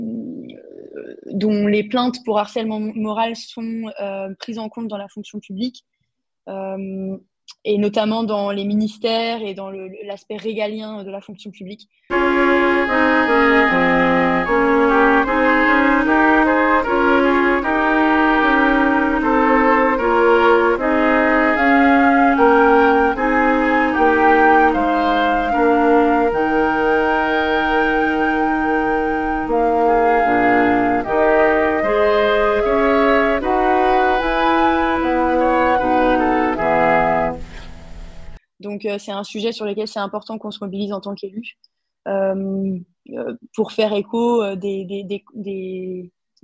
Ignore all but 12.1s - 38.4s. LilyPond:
<<
  \new Staff \with { instrumentName = "flute" } { \time 4/4 \tempo 4 = 76 cis''4 dis''2 cis''4 | c''4 ais'8 c''8 cis''4 ais'4~ | ais'4 c''4 cis''4 dis''4 | f''4 g''4 gis''4 g''4 |
f''2 g''2~ | g''2 f''2 | dis''2 e''4 fis''4 | gis''4 fis''2 e''4 | }
  \new Staff \with { instrumentName = "oboe" } { \time 4/4 gis'2.~ gis'8 g'8 | gis'4 g'8 gis'8 ais'8 gis'8 g'4~ | g'4 a'4 ais'4 gis'4~ | gis'4 ais'4 gis'4 g'4 |
c''4 ais'2.~ | ais'2~ ais'8 gis'4. | g'4 c''4 cis''4 b'4~ | b'4. cis''8 b'8 a'8 gis'4 | }
  \new Staff \with { instrumentName = "clarinet" } { \time 4/4 f'4 dis'8 cis'8 c'4 cis'4 | dis'2 f'4 dis'4~ | dis'2 f'4 dis'4 | cis'2 dis'2~ |
dis'4 d'4 dis'2~ | dis'2. d'4 | dis'4 gis'2 fis'4 | e'2 dis'4 b4 | }
  \new Staff \with { instrumentName = "bassoon" } { \time 4/4 cis'4 c'8 ais8 f4 ais4 | c'8 cis'8 dis'4 cis'4 dis'4 | cis'4 c'4 ais4 c'4 | cis'4 ais4 c'4 ais4 |
gis4 ais4 dis2~ | dis2 ais4 ais,4 | dis4 gis4 cis'4 dis'4 | e'4 b4 b,4 e4 | }
>>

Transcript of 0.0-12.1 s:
dont les plaintes pour harcèlement moral sont euh, prises en compte dans la fonction publique et notamment dans les ministères et dans l'aspect régalien de la fonction publique.